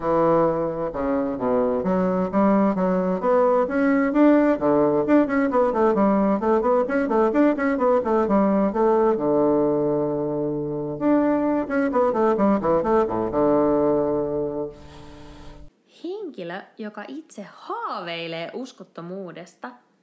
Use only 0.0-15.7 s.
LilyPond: \new Staff \with { instrumentName = "bassoon" } { \time 4/4 \tempo 4 = 131 e2 cis4 b,4 | fis4 g4 fis4 b4 | cis'4 d'4 d4 d'8 cis'8 | b8 a8 g4 a8 b8 cis'8 a8 |
d'8 cis'8 b8 a8 g4 a4 | d1 | d'4. cis'8 b8 a8 g8 e8 | a8 a,8 d2. | }